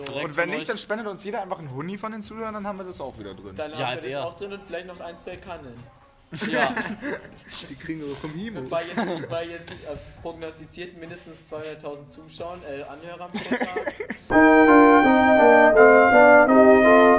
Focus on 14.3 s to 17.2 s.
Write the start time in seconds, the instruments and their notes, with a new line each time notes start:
14.30 tuba D#4, trombone D#4, horn A#4, trumpet G5
14.66 tuba D4, trombone F4
15.03 tuba C4, trombone D#4, horn D#5
15.36 tuba A#3, trombone D4
15.72 tuba A3, trombone C4, trumpet F5
16.11 tuba B3, trombone D4, horn D5
16.46 tuba C4, trombone D#4, horn G4, trumpet D#5
16.83 trombone F4, horn A4